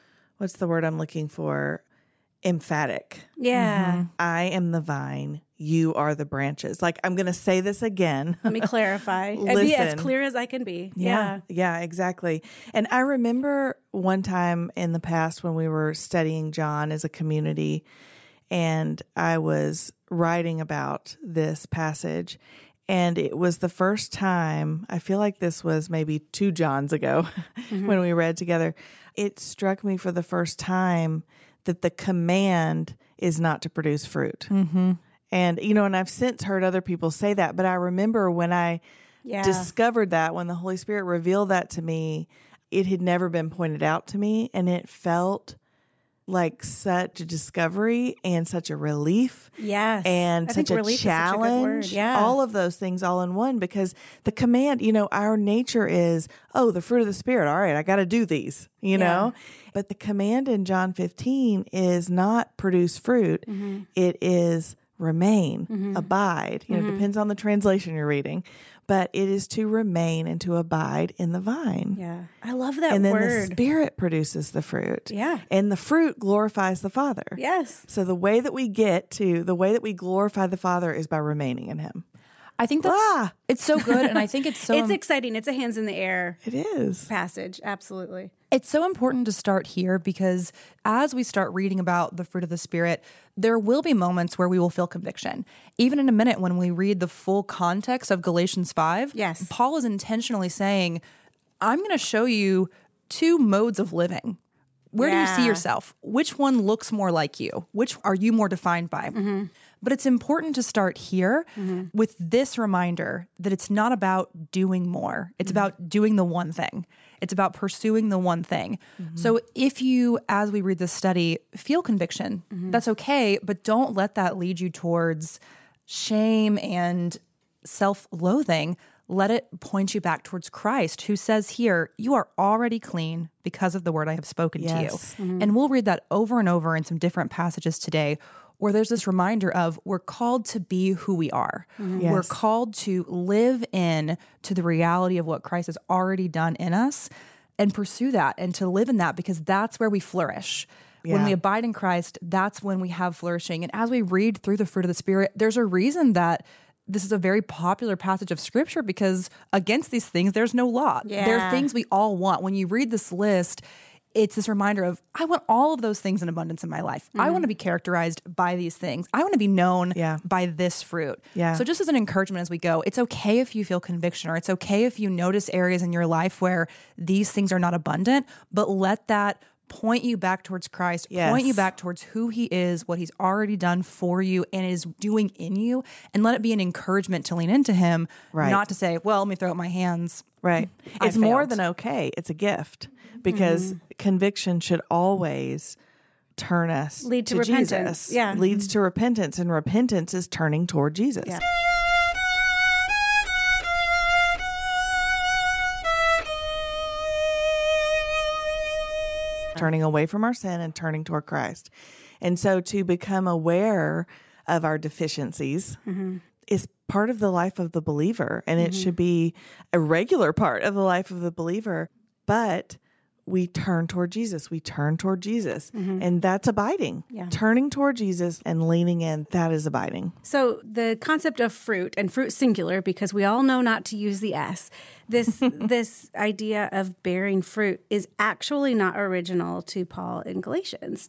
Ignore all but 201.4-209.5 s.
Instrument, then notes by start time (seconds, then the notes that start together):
violin
201.40 F5
202.14 F#5
202.88 G#5
203.25 F#5
203.63 F5
204.39 F#5
205.83 E5
206.25 D#5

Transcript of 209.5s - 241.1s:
turning away from our sin and turning toward Christ. And so to become aware of our deficiencies Mm-hmm. is part of the life of the believer and it should be a regular part of the life of the believer, but we turn toward Jesus. We turn toward Jesus. And that's abiding. Mm-hmm. Yeah. Turning toward Jesus and leaning in, that is abiding. So the concept of fruit and fruit singular, because we all know not to use the S. This this idea of bearing fruit is actually not original to Paul in Galatians.